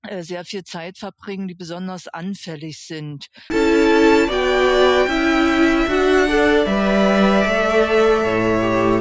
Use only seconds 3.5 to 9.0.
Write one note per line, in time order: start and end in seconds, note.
3.50 4.28 C#4
3.50 4.29 E4
3.50 4.27 A4
3.50 4.29 A5
4.27 5.06 B3
4.27 5.08 F#4
4.27 5.06 D5
4.27 5.89 G5
5.06 5.85 C#4
5.06 5.87 E4
5.06 6.27 E5
5.87 6.65 D4
5.87 6.27 F#4
5.87 6.65 F#5
6.28 6.67 A4
6.28 8.23 D5
6.65 7.44 G3
6.65 7.44 B4
6.65 9.01 E5
7.44 8.24 A3
7.44 8.61 A4
8.23 9.01 A2
8.23 9.01 C#5
8.61 9.01 G4